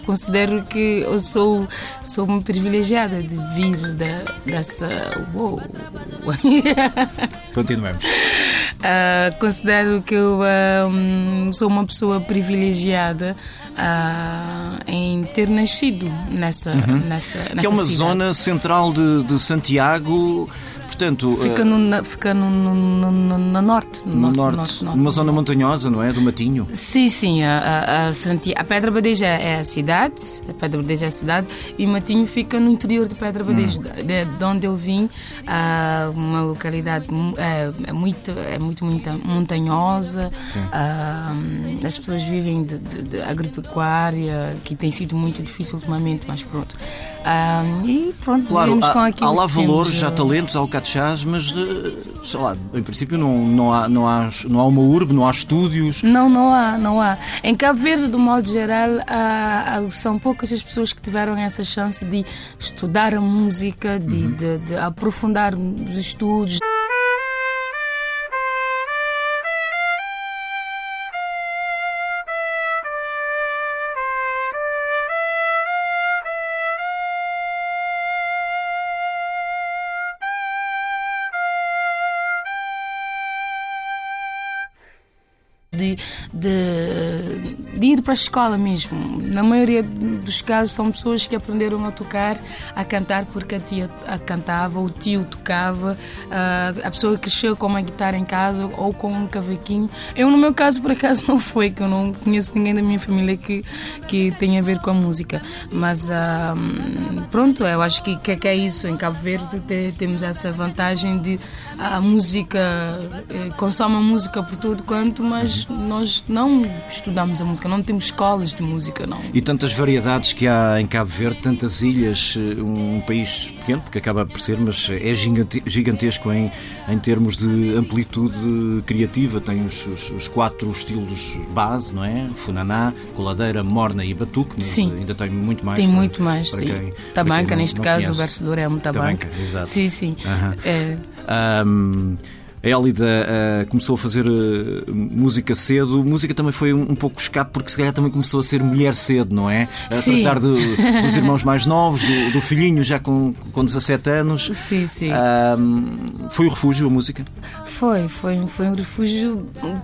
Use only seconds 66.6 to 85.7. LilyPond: \new Staff \with { instrumentName = "trumpet" } { \time 4/4 \tempo 4 = 106 a'8 b'8 c''4 d''4 c''4 | d''4 e''8 f''8 g''2 | f''2 e''4 d''4~ | d''4 c''4 d''4 e''4 |
f''4 e''4 f''2~ | f''1 | g''2 f''2 | g''1 | }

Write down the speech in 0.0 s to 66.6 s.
considero que eu sou, sou uma privilegiada de vir da, dessa. Uou. Continuemos. Ah, considero que eu hum, sou uma pessoa privilegiada ah, em ter nascido nessa, nessa, nessa Uhum. Que é uma cidade. zona central de, de Santiago, portanto, Fica eh, no, na, fica no, no, no, no- no norte, no norte, numa zona montanhosa, não é? Do Matinho. Sim, sim, a, a, a, Santi- a Pedra Badeja é a cidade, a Pedra Badeja é a cidade e Matinho fica no interior de Pedra Badeja, de, de onde eu vim, uma localidade é, é muito, é muito, muito montanhosa, as pessoas vivem de, de- de agropecuária, que tem sido muito difícil ultimamente, mas pronto. Ah, e pronto, Claro, há, aquilo há lá que temos, há ah, talentos, há o catchás, mas, eh, sei lá, em princípio não, não, há, não, há, não há uma urbe, não há estúdios. Não, não há, não há. Em Cabo Verde, do modo geral, há- há- são poucas as pessoas que tiveram essa chance de estudar a música, de, de- de aprofundar os estudos,